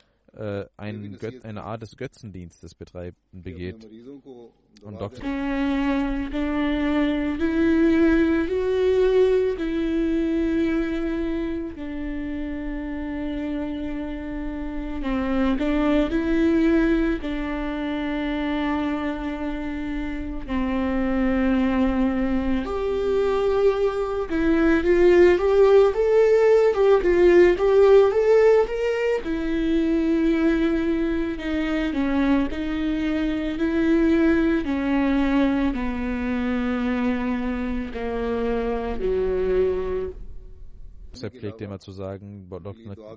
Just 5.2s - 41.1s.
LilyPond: \new Staff \with { instrumentName = "viola" } { \time 4/4 \tempo 4 = 55 cis'4 d'4 e'4 fis'4 | e'2 d'2~ | d'4 c'8 d'8 e'4 d'4~ | d'2 c'2 |
g'4. e'8 f'8 g'8 a'8. g'16 | f'8 g'8 a'8 ais'8 e'2 | dis'8 cis'8 dis'4 e'4 cis'4 | b2 ais4 fis4 | }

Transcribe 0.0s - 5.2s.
äh, ein eine Art des Götzendienstes betreibt und begeht. Und Dr.